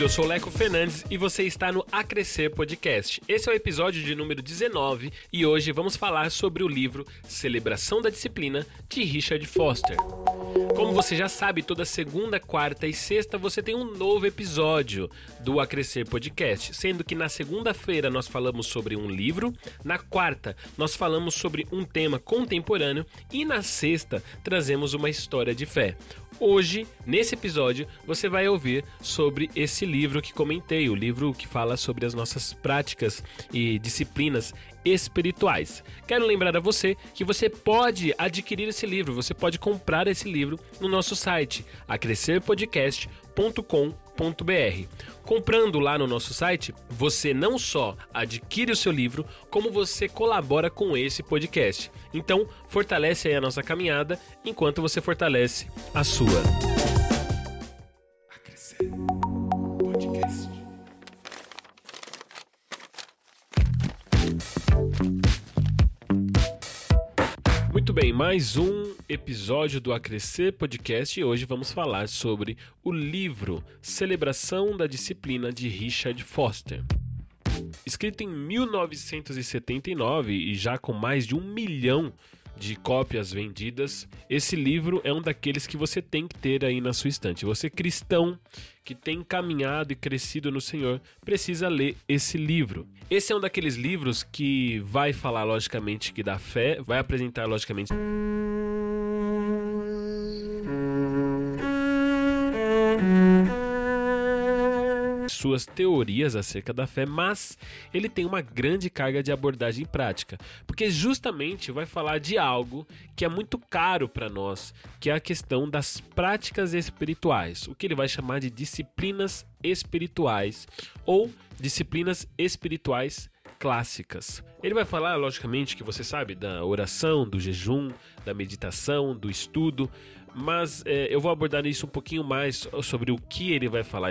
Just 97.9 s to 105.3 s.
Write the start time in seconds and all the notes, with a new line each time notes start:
97.90 G#3
100.66 C#3
101.61 C#4
102.52 A3
103.00 F#3
103.48 B3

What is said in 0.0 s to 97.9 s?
Eu sou Leco Fernandes e você está no A Crescer Podcast. Esse é o episódio de número 19 e hoje vamos falar sobre o livro Celebração da Disciplina de Richard Foster. Como você já sabe, toda segunda, quarta e sexta você tem um novo episódio do A Crescer Podcast, sendo que na segunda-feira nós falamos sobre um livro, na quarta nós falamos sobre um tema contemporâneo e na sexta trazemos uma história de fé. Hoje, nesse episódio, você vai ouvir sobre esse livro que comentei, o livro que fala sobre as nossas práticas e disciplinas espirituais. Quero lembrar a você que você pode adquirir esse livro, você pode comprar esse livro no nosso site, acrescerpodcast.com.br Comprando lá no nosso site, você não só adquire o seu livro, como você colabora com esse podcast. Então, fortalece aí a nossa caminhada enquanto você fortalece a sua. A bem, mais um episódio do Acrescer Podcast e hoje vamos falar sobre o livro Celebração da Disciplina de Richard Foster. Escrito em 1979 e já com mais de um milhão de cópias vendidas, esse livro é um daqueles que você tem que ter aí na sua estante. Você cristão que tem caminhado e crescido no Senhor precisa ler esse livro. Esse é um daqueles livros que vai falar logicamente que da fé, vai apresentar logicamente